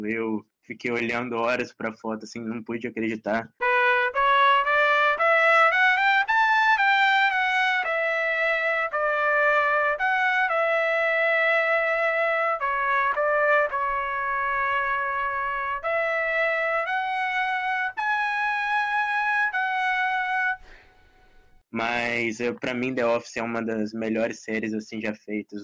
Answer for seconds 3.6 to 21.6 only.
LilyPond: \new Staff \with { instrumentName = "trumpet" } { \time 4/4 \tempo 4 = 113 b'4 cis''4 d''4 e''4 | fis''8 g''8 a''4 g''4 fis''4 | e''2 d''2 | fis''4 e''2.~ |
e''4 cis''4 d''4 cis''4~ | cis''2. e''4~ | e''4 fis''2 gis''4~ | gis''2 fis''2 | }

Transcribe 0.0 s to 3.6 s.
Eu fiquei olhando horas para foto, assim, não pude acreditar.